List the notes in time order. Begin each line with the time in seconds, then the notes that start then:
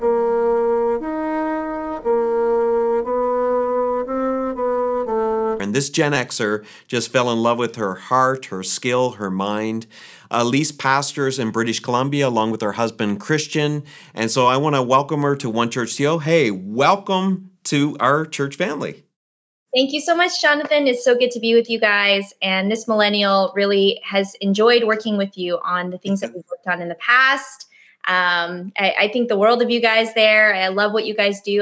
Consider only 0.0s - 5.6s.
0.00 A#3
0.99 D#4
2.03 A#3
3.03 B3
4.05 C4
4.54 B3
5.05 A3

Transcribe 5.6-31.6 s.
And this Gen Xer just fell in love with her heart, her skill, her mind. Elise pastors in British Columbia along with her husband Christian. And so I want to welcome her to One Church TO. Hey, welcome to our church family. Thank you so much, Jonathan. It's so good to be with you guys. And this millennial really has enjoyed working with you on the things that we've worked on in the past. Um, I, I, think the world of you guys there. I love what you guys do.